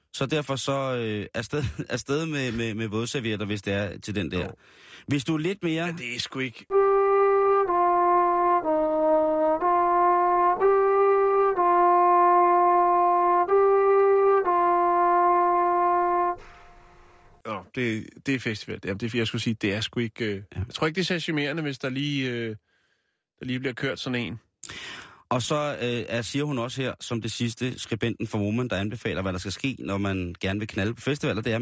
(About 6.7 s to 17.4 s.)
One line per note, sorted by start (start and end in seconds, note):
6.70 7.67 G4
7.67 8.63 F4
8.63 9.60 D#4
9.60 10.57 F4
10.60 11.56 G4
11.56 13.47 F4
13.47 14.44 G4
14.44 16.38 F4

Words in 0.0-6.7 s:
Så derfor så øh, afsted, afsted med, med, med vådservietter, hvis det er til den der. Jo. Hvis du er lidt mere... Ja, det er sgu ikke...